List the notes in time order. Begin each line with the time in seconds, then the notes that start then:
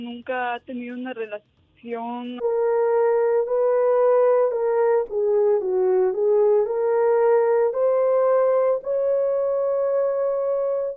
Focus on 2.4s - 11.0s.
2.40 A#4
3.47 B4
4.51 A#4
5.09 G#4
5.60 F#4
6.14 G#4
6.66 A#4
7.73 C5
8.83 C#5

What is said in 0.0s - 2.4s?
nunca ha tenido una relación,